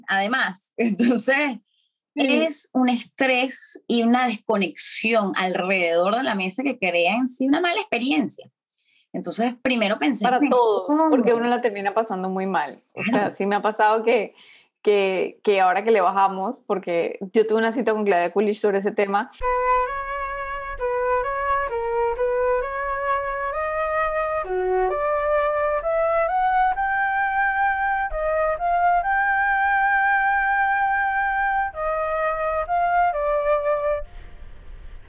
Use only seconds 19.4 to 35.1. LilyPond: \new Staff \with { instrumentName = "flute" } { \time 4/4 \tempo 4 = 131 b'4 cis''2 b'4 | cis''4 ais'4 b'4 cis''4~ | cis''4 dis''2 fis'4 | d''2 e''4 fis''4 |
g''2. dis''4 | f''4 g''2.~ | g''2. dis''4~ | dis''4 f''4 d''2 | }